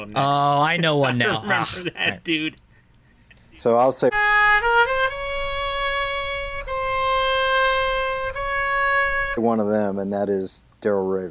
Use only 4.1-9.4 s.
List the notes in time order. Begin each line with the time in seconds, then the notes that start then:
4.11 G#4
4.61 A#4
4.86 C5
5.09 C#5
6.66 C5
8.34 C#5